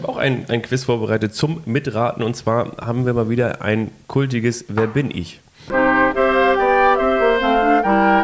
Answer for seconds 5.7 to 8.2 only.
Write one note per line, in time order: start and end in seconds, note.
5.70 6.12 C3
5.70 6.13 D#4
5.70 6.14 G4
5.70 6.12 C5
6.13 6.57 C4
6.13 7.38 G4
6.13 6.57 C5
6.13 6.33 E5
6.33 6.54 F5
6.55 6.99 B3
6.55 6.98 D5
6.55 6.95 G5
6.95 7.19 C4
6.95 7.82 C5
6.95 7.37 E5
7.19 7.40 A#3
7.38 7.83 A3
7.38 7.59 C4
7.38 7.82 F5
7.60 7.81 D4
7.82 8.24 G3
7.82 8.24 E4
7.82 8.24 A#4
7.82 8.24 G5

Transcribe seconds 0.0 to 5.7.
habe auch ein, ein Quiz vorbereitet zum Mitraten. Und zwar haben wir mal wieder ein kultiges Wer bin ich?